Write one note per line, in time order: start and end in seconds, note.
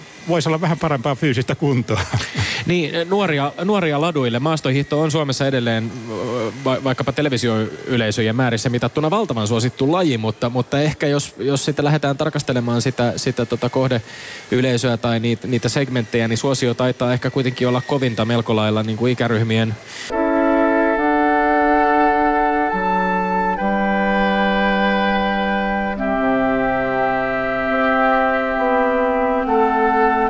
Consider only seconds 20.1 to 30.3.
20.10 20.96 C#4
20.10 20.97 E4
20.10 23.57 A4
20.10 20.97 E5
20.96 22.70 D4
20.96 25.96 D4
20.96 22.70 F#5
22.70 23.59 F#3
22.70 23.56 A5
23.56 26.19 G3
23.56 25.96 B4
23.56 25.95 G5
25.96 30.30 C4
25.96 29.46 G4
25.96 29.45 E5
26.19 27.69 C3
27.69 28.56 C4
28.57 29.44 B3
29.45 30.30 A3
29.45 30.30 A4
29.45 30.30 F#5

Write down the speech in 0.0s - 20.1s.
voisi olla vähän parempaa fyysistä kuntoa. Niin, nuoria, nuoria laduille. Maastohiihto on Suomessa edelleen va- vaikkapa televisioyleisöjen määrissä mitattuna valtavan suosittu laji, mutta, mutta ehkä jos, jos sitten lähdetään tarkastelemaan sitä, sitä tota kohdeyleisöä tai niitä, niitä segmenttejä, niin suosio taitaa ehkä kuitenkin olla kovinta melko lailla niin kuin ikäryhmien